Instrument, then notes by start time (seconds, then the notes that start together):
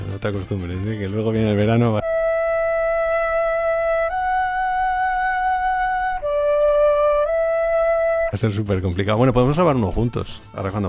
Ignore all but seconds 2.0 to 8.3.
flute
2.00 E5
4.09 F#5
6.21 D5
7.25 E5